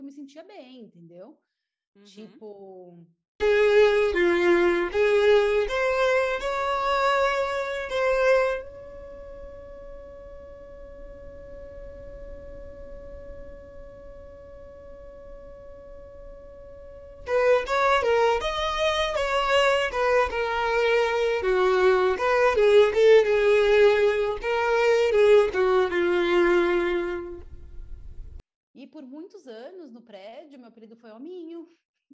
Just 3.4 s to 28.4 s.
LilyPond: \new Staff \with { instrumentName = "violin" } { \time 4/4 \tempo 4 = 80 gis'4 f'4 gis'4 c''4 | cis''2 c''4 cis''4~ | cis''1~ | cis''1~ |
cis''2~ cis''8 b'8 cis''8 ais'8 | dis''4 cis''4 b'8 ais'4. | fis'4 b'8 gis'8 a'8 gis'4. | ais'4 gis'8 fis'8 f'2 | }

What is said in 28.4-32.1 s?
e por muitos anos no prédio, meu apelido foi Hominho.